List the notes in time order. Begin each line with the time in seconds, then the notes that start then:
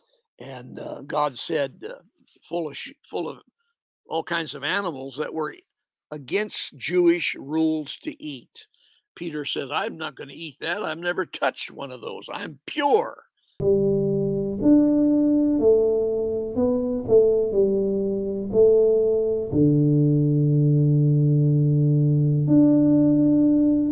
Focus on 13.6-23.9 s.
13.60 G3
14.62 D4
15.59 A3
16.55 B3
17.07 A3
17.52 G3
18.52 A3
19.52 D3
22.47 D4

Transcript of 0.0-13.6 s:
and uh, God said, uh, full of full of all kinds of animals that were against Jewish rules to eat. Peter said, I'm not going to eat that. I've never touched one of those. I'm pure.